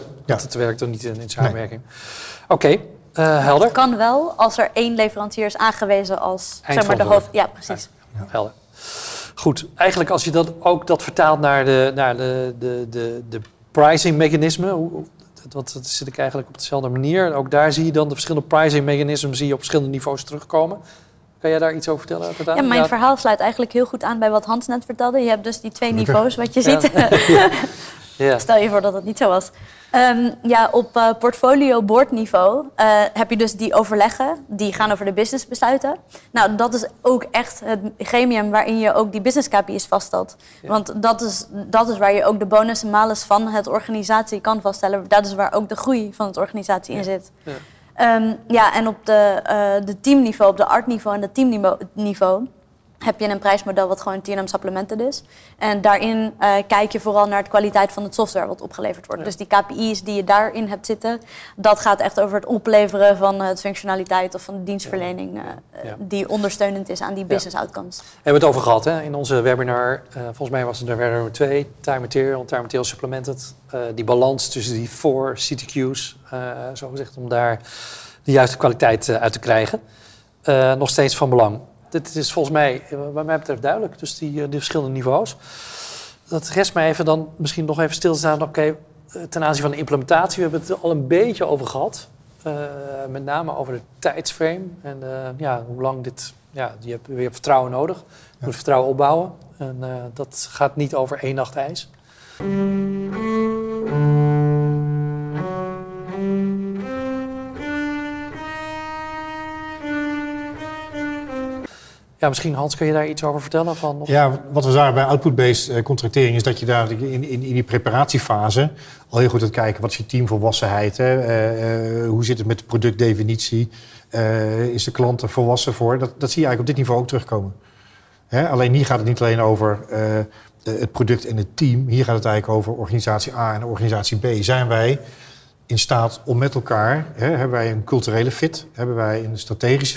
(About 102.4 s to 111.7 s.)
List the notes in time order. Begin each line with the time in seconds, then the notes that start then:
102.40 G3
103.15 A3
103.89 D3
105.37 F#3
106.11 G3
106.82 C4
107.59 D4
108.33 D#4
109.81 D4
110.56 D#4
110.92 D4
111.27 C4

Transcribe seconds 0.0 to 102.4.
Ja. Dat het werkt dan niet in, in samenwerking. Oké, eh, helder. Het kan wel als er één leverancier is aangewezen als zeg maar, de hoofd. Ja, precies. Helder. Goed, eigenlijk als je dat ook dat vertaalt naar de, naar de, de, de, de pricing mechanismen, dat, dat zit ik eigenlijk op dezelfde manier. Ook daar zie je dan de verschillende pricing mechanismen zie je op verschillende niveaus terugkomen. Kan jij daar iets over vertellen? Ja, mijn verhaal sluit eigenlijk heel goed aan bij wat Hans net vertelde. Je hebt dus die twee niveaus wat je ziet. Ja. Stel je voor dat het niet zo was. Ehm, ja, op eh, portfolio boardniveau eh, heb je dus die overleggen. Die gaan over de businessbesluiten. Nou, dat is ook echt het gremium waarin je ook die business KPI's vaststelt. Ja. Want dat is, dat is waar je ook de bonus en malus van het organisatie kan vaststellen. Dat is waar ook de groei van het organisatie in zit. Ja. Ehm, ja, en op de, eh, de teamniveau, op de artniveau en de teamniveau niveau, heb je een prijsmodel wat gewoon TNM supplemented is. En daarin eh, kijk je vooral naar de kwaliteit van het software wat opgeleverd wordt. Ja. Dus die KPI's die je daarin hebt zitten, dat gaat echt over het opleveren van het functionaliteit of van de dienstverlening eh, Ja. die ondersteunend is aan die business outcomes. Hebben we het over gehad hè? in onze webinar. eh, volgens mij was het de webinar 2, Time Material, Time Material Supplemented. Eh, die balans tussen die four CTQ's, eh zo gezegd, om daar de juiste kwaliteit eh, uit te krijgen. Eh, nog steeds van belang. Dit is volgens mij, eh, wat mij betreft, duidelijk. Dus die, eh, die verschillende niveaus. Dat rest mij even dan misschien nog even stil te staan. Oké, eh, ten aanzien van de implementatie, we hebben het er al een beetje over gehad. Eh, met name over de tijdsframe en ja, hoe lang dit. Ja, je hebt weer vertrouwen nodig. Je moet vertrouwen opbouwen. En dat gaat niet over één nacht ijs.